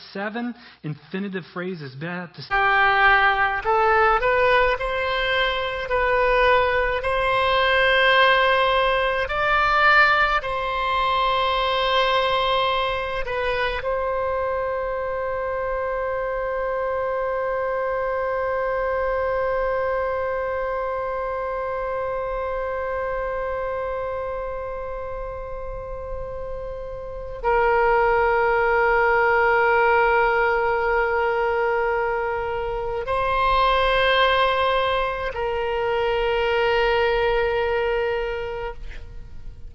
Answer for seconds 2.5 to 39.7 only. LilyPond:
\new Staff \with { instrumentName = "oboe" } { \time 4/4 \tempo 4 = 53 g'4 a'8 b'8 c''4 b'4 | c''2 d''4 c''4~ | c''4. b'8 c''2~ | c''1~ |
c''1~ | c''2 ais'2~ | ais'2. c''4~ | c''4 ais'2. | }